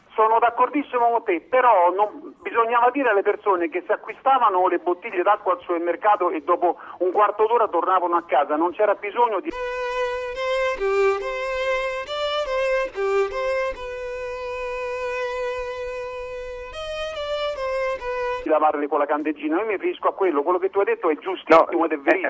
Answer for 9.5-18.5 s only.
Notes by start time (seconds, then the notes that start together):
9.51 B4
10.34 C5
10.78 G4
11.20 C5
12.06 D5
12.45 C5
12.95 G4
13.31 C5
13.75 B4
16.72 D#5
17.15 D5
17.56 C5
18.00 B4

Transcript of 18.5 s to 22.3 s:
lavarle con la candeggina, io mi riferisco a quello, quello che tu hai detto è giustissimo ed è verissimo.